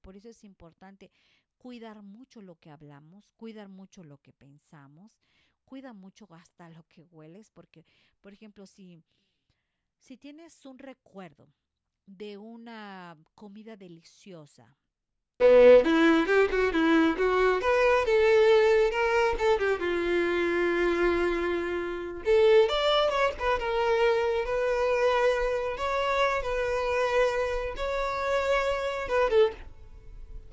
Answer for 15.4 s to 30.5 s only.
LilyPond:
\new Staff \with { instrumentName = "violin" } { \time 4/4 \tempo 4 = 136 b4 e'4 g'8 fis'8 e'4 | fis'4 b'4 a'2 | ais'4 a'8 g'8 f'2~ | f'2.~ f'8 a'8~ |
a'8 d''4 cis''8 b'8 ais'4.~ | ais'8 b'2. cis''8~ | cis''4 b'2. | cis''2. b'8 a'8 | }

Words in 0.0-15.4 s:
Por eso es importante cuidar mucho lo que hablamos, cuidar mucho lo que pensamos, cuida mucho hasta lo que hueles, porque, por ejemplo, si, si tienes un recuerdo de una comida deliciosa,